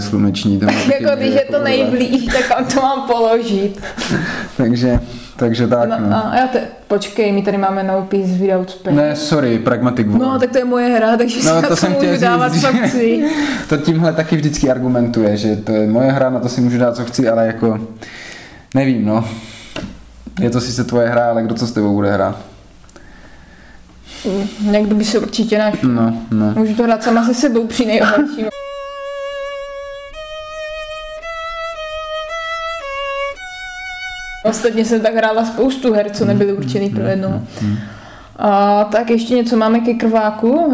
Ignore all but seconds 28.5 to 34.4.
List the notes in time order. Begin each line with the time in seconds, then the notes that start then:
28.50 C#5
30.13 D#5
31.21 E5
31.75 D#5
32.29 E5
32.80 C#5
33.36 F#5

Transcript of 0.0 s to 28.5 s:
sluneční. Taky Jako když je to nejblíž, tak kam to mám položit. Takže, takže tak, No, no. a já te, počkej, my tady máme No Peace Without Spain. Ne, sorry, Pragmatic War. No, tak to je moje hra, takže No, si to jsem to chtěl můžu dávat, co chci. To tímhle taky vždycky argumentuje, že to je moje hra, na to si můžu dát, co chci, ale jako nevím, no. Je to sice tvoje hra, ale kdo co s tebou bude hrát? Někdo by se určitě našel. No, no. Můžu to hrát sama se sebou při nejhorším.